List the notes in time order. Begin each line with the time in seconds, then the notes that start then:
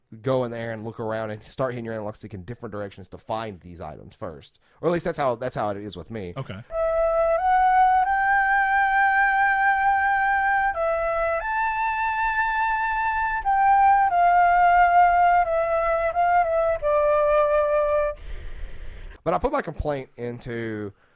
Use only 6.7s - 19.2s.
6.70 E5
7.37 F#5
8.05 G5
10.74 E5
11.39 A5
13.44 G5
14.09 F5
15.45 E5
16.13 F5
16.44 E5
16.81 D5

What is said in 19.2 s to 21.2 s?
But I put my complaint into